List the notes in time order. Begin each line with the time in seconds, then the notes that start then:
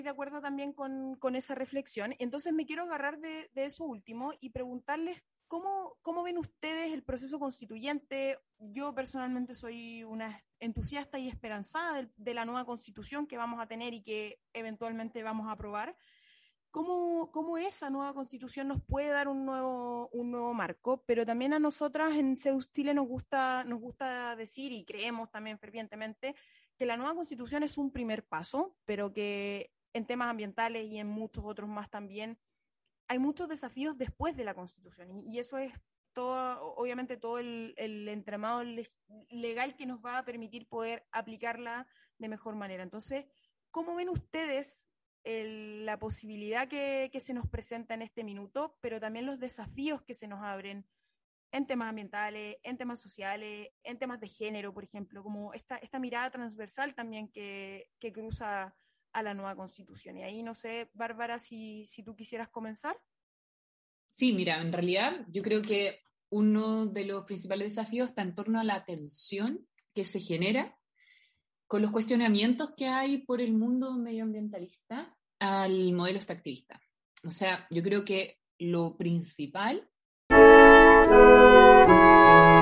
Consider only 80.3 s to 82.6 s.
80.30 A3 C#4 E4 A4
81.06 G#3 B3 B4
81.48 F#4
81.85 F#3 E4 G#4 C#5
82.25 E3